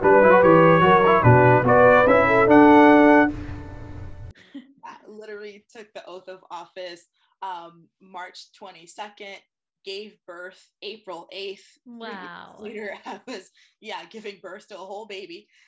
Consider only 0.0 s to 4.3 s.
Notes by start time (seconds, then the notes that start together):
0.00 G3 D4 B4
0.22 F#3 E4
0.30 F#4
0.41 E3 G4 C#5
0.81 F#3 F#4 A#4
1.05 E4
1.22 B2 D4 F#4 B4
1.63 B3 F#4 B4 D5
2.06 C#4 E4 E5
2.26 A4
2.46 D4 F#5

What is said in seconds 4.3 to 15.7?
I, literally took the oath of office um, March 22nd gave birth April 8th. Wow. Later, I was, yeah, giving birth to a whole baby.